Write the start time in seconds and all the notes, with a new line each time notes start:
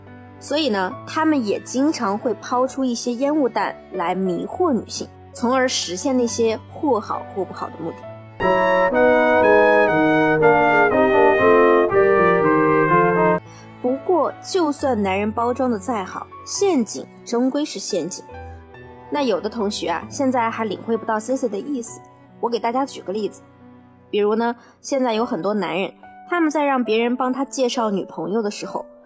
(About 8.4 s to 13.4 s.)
8.40 F#3 E4 C#5 A#5
8.90 B3 D#4 B4 F#5
9.41 G#3 G#5
9.88 D#3 A#4 F#5
10.39 A#3 D4 F5
10.69 G#4
10.90 C4 D#4 G4 D#5
11.11 A#3 D4
11.38 A3 C4 F4
11.89 G3 G4 A#4 D5
12.17 F3
12.40 D#3 C5
12.89 F3 F4 A4
13.15 D#4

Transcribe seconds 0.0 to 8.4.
所以呢，他们也经常会抛出一些烟雾弹来迷惑女性，从而实现那些或好或不好的目的。